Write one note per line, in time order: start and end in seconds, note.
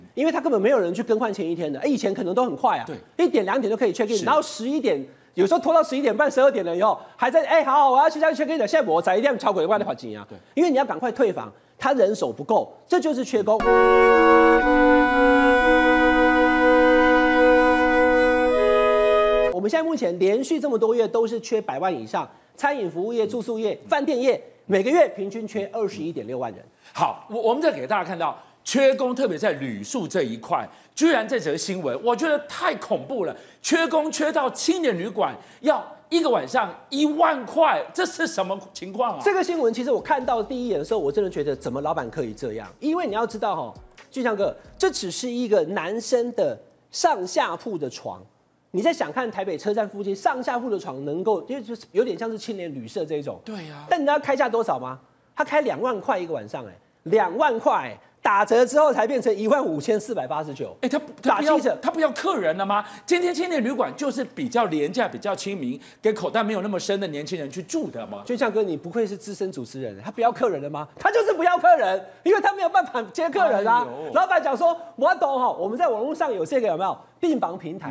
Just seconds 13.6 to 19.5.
13.60 14.61 A#3
13.60 14.11 F#4
13.60 14.58 C#5
13.60 18.50 F#5
14.11 14.60 E4
14.60 19.52 B3
14.60 15.07 D4
14.60 19.52 B4
15.07 15.57 C#4
15.61 18.53 D#4
18.50 19.52 G#4
18.50 19.49 D#5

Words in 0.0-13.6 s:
因为他根本没有人去更换前一天的。哎，以前可能都很快啊，对，一点两点就可以 check in，然后十一点 有时候拖到十一点半、十二点了以后，还在哎，好，我要去下去跟你讲。现在我才一定要超过一万的话金啊，对，因为你要赶快退房。他人手不够，这就是缺工。